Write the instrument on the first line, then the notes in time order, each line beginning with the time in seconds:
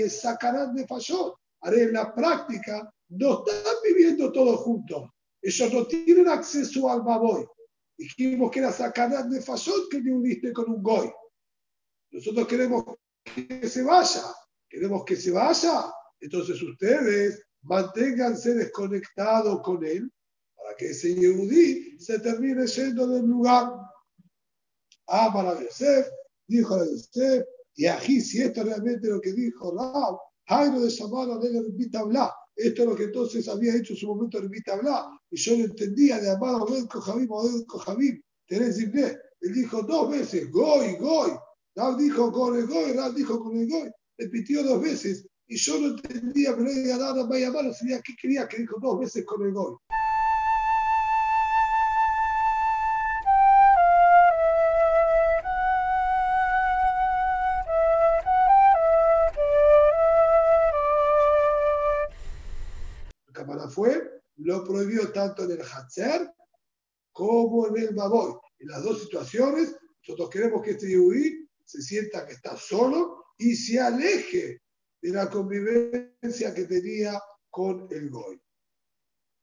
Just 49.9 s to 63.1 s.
flute
49.90 A5
53.24 G5
53.76 F5
54.30 E5
55.42 F#5
57.65 E5
58.24 F#5
58.48 G5
58.74 E5
59.36 D5
59.91 E5
60.71 D5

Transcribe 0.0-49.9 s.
Es sacarán de fallón. Haré en la práctica, no están viviendo todos juntos. Ellos no tienen acceso al Maboy. Dijimos que era sacarán de fallón que Yehudí esté con un Goy. Nosotros queremos que se vaya. Queremos que se vaya. Entonces ustedes manténganse desconectados con él para que ese Yehudí se termine yendo del lugar. Ah, para Yosef, dijo a Yosef, y aquí si esto es realmente lo que dijo Rab, Jairo de Samara de Rebita esto es lo que entonces había hecho en su momento Rebita Bla, y yo lo entendía de amar Obed Kohabim, Obed Kohabim, tenés Él dijo dos veces, Goy, Goy. Rab dijo con el Goy, Rab dijo con el Goy. Repitió dos veces, y yo no entendía, pero ella nada más llamar, sabía qué quería, que dijo dos veces con el Goy.